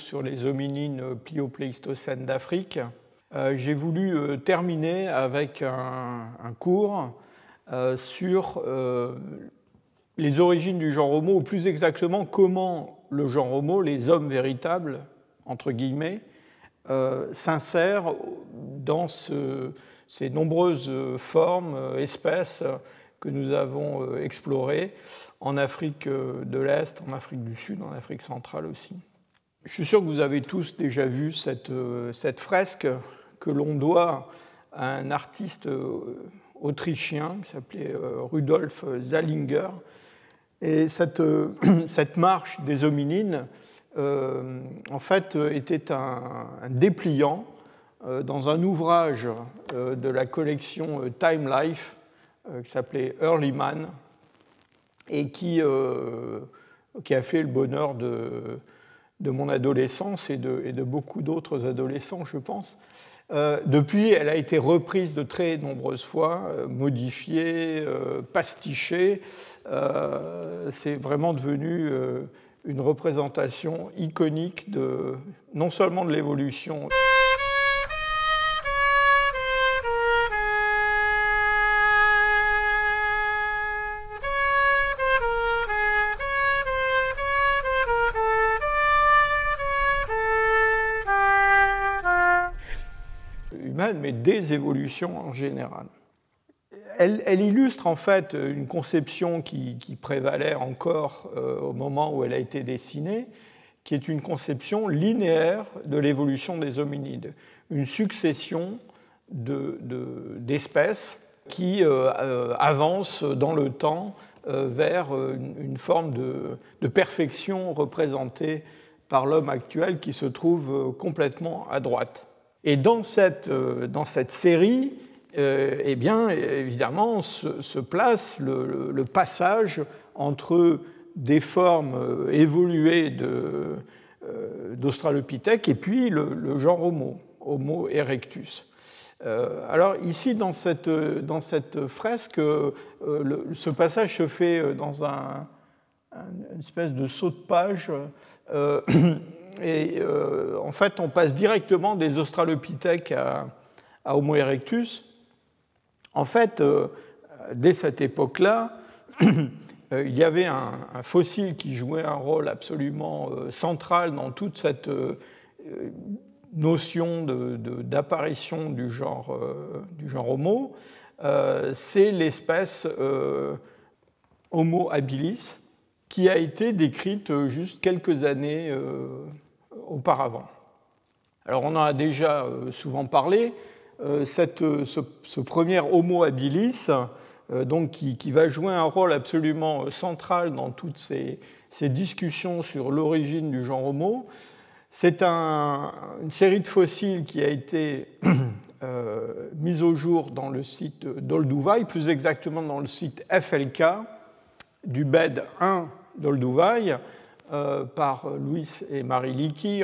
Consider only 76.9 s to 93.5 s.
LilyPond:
\new Staff \with { instrumentName = "oboe" } { \time 4/4 \tempo 4 = 123 c''4 cis''4 dis''4. cis''8~ | cis''4 c''4 ais'4 gis'4~ | gis'1~ | gis'2. cis''4~ |
cis''8 c''8 ais'4 gis'4 cis''4 | c''4 cis''4 c''8 ais'8 a'4 | d''2 cis''4 a'4~ | a'4 g'2 f'4 | }